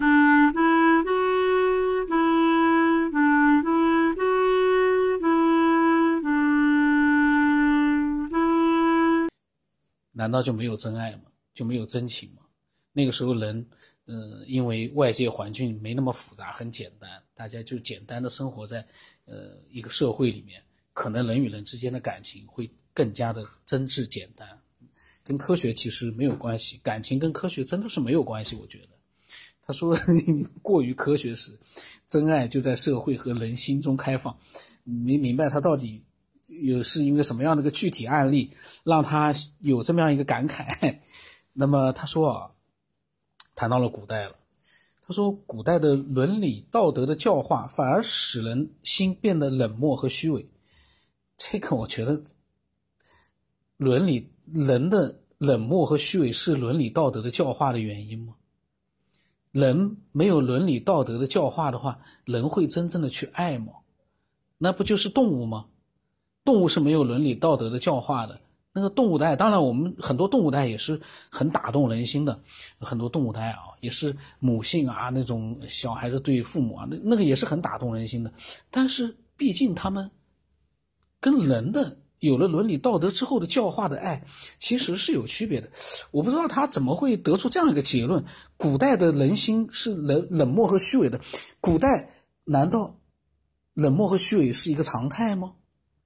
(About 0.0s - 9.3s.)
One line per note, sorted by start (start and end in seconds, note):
0.00 0.52 D4
0.53 1.03 E4
1.03 2.07 F#4
2.07 3.11 E4
3.11 3.62 D4
3.62 4.14 E4
4.16 5.19 F#4
5.20 6.21 E4
6.21 8.28 D4
8.30 9.29 E4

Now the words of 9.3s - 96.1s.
难道就没有真爱吗？就没有真情吗？那个时候人，呃，因为外界环境没那么复杂，很简单，大家就简单的生活在，呃，一个社会里面，可能人与人之间的感情会更加的真挚简单，跟科学其实没有关系，感情跟科学真的是没有关系。我觉得，他说过于科学时，真爱就在社会和人心中开放，没明白他到底有是因为什么样的一个具体案例让他有这么样一个感慨。那么他说啊，谈到了古代了。他说，古代的伦理道德的教化反而使人心变得冷漠和虚伪。这个我觉得，伦理人的冷漠和虚伪是伦理道德的教化的原因吗？人没有伦理道德的教化的话，人会真正的去爱吗？那不就是动物吗？动物是没有伦理道德的教化的。那个动物的爱，当然我们很多动物的爱也是很打动人心的，很多动物的爱啊，也是母性啊那种小孩子对父母啊，那那个也是很打动人心的。但是毕竟他们跟人的有了伦理道德之后的教化的爱，其实是有区别的。我不知道他怎么会得出这样一个结论：古代的人心是冷冷漠和虚伪的。古代难道冷漠和虚伪是一个常态吗？